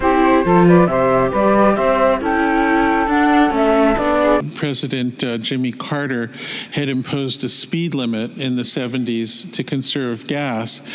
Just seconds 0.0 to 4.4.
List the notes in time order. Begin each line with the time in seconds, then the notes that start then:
0.00 C4 E4 G4 C5
0.44 F3 F4 A4
0.66 B4 D5
0.86 C3 G4 C5 E5
1.30 G3 B4 D5
1.75 C4 C5 E5
2.20 C#4 E4 A4 G5
3.07 D4 F#5
3.49 A3 C#4
3.56 E5
3.97 B3 D4 D5
4.20 G#4